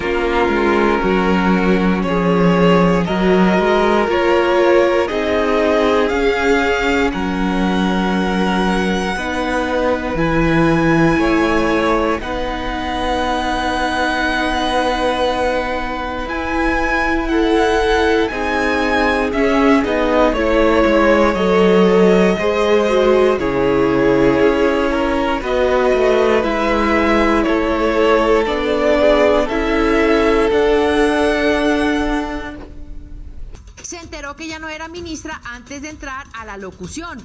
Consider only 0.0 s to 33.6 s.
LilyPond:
<<
  \new Staff \with { instrumentName = "violin" } { \time 4/4 \tempo 4 = 59 ais'2 cis''4 dis''4 | cis''4 dis''4 f''4 fis''4~ | fis''2 gis''2 | fis''1 |
gis''4 fis''4 gis''4 e''8 dis''8 | cis''4 dis''2 cis''4~ | cis''4 dis''4 e''4 cis''4 | d''4 e''4 fis''2 | }
  \new Staff \with { instrumentName = "violin" } { \time 4/4 f'4 fis'4 gis'4 ais'4~ | ais'4 gis'2 ais'4~ | ais'4 b'2 cis''4 | b'1~ |
b'4 a'4 gis'2 | cis''2 c''4 gis'4~ | gis'8 ais'8 b'2 a'4~ | a'8 gis'8 a'2. | }
  \new Staff \with { instrumentName = "viola" } { \time 4/4 cis'2. fis'4 | f'4 dis'4 cis'2~ | cis'4 dis'4 e'2 | dis'1 |
e'2 dis'4 cis'8 dis'8 | e'4 a'4 gis'8 fis'8 e'4~ | e'4 fis'4 e'2 | d'4 e'4 d'2 | }
  \new Staff \with { instrumentName = "cello" } { \time 4/4 ais8 gis8 fis4 f4 fis8 gis8 | ais4 c'4 cis'4 fis4~ | fis4 b4 e4 a4 | b1 |
e'2 c'4 cis'8 b8 | a8 gis8 fis4 gis4 cis4 | cis'4 b8 a8 gis4 a4 | b4 cis'4 d'2 | }
>>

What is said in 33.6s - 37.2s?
se enteró que ya no era ministra antes de entrar a la locución,